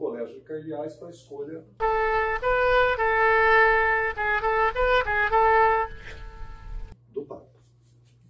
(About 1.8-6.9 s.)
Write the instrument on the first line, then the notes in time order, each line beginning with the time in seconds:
oboe
1.80 A4
2.42 B4
2.97 A4
4.16 G#4
4.41 A4
4.75 B4
5.05 G#4
5.30 A4